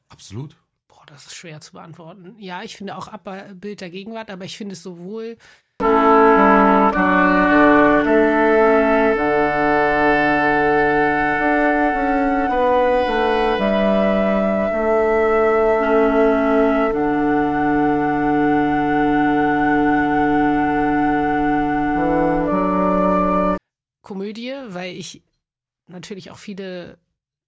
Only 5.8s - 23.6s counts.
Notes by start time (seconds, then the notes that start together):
5.80 A3 C#4 E4 A4
6.36 G3
6.91 F#3 D4 F#4 D5
7.49 D3
8.04 A3 A4 E5
8.59 C#4
9.14 D3 D4 F#5
11.38 D4
11.93 C#4
12.48 B3 B4
13.07 A3
13.58 G3 E5
14.70 A3 A4
15.79 C#4
16.90 D3 D4 F#5
21.94 E3
22.46 F#3 D5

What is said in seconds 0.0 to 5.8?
Absolut. Boah, das ist schwer zu beantworten. Ja, ich finde auch Abbild der Gegenwart, aber ich finde es sowohl